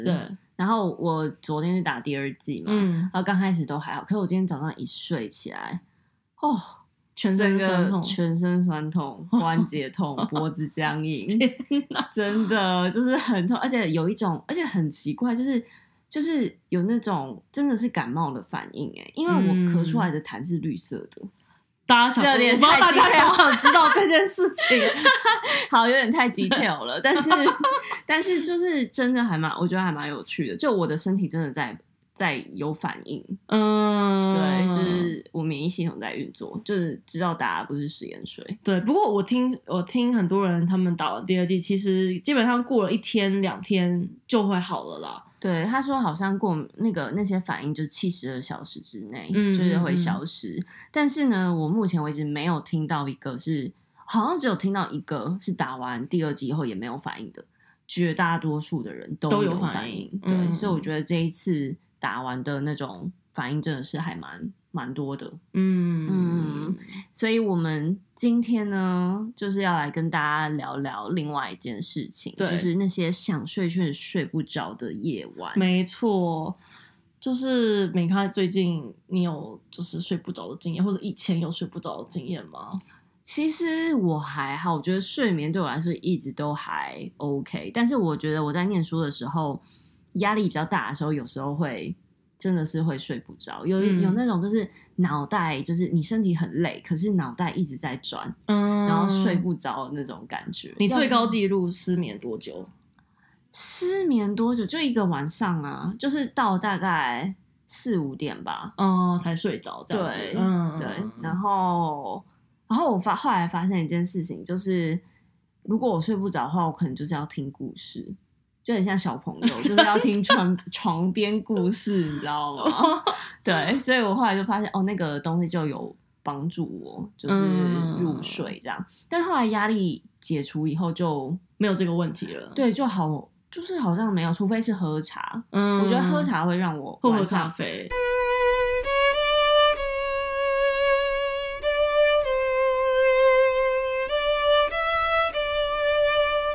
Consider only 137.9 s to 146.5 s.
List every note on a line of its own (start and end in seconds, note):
137.90 138.83 B4
138.83 139.13 C#5
139.13 139.75 D5
139.76 141.61 C#5
141.62 142.24 D5
142.24 144.08 C5
144.08 144.70 D5
144.70 145.32 E5
145.33 146.54 D5